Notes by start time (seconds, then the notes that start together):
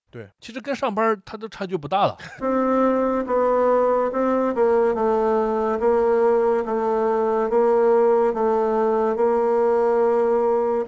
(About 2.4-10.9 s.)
2.40 C4
3.26 B3
4.12 C4
4.54 A#3
4.94 A3
5.79 A#3
6.65 A3
7.49 A#3
8.33 A3
9.16 A#3